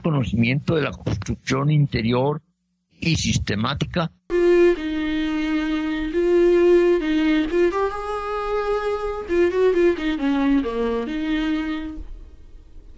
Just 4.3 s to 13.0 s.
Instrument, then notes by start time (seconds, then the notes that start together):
viola
4.30 F4
4.76 D#4
6.13 F4
7.00 D#4
7.50 F4
7.71 G4
7.90 G#4
9.29 F4
9.51 F#4
9.73 F4
9.97 D#4
10.18 C#4
10.63 A#3
11.06 D#4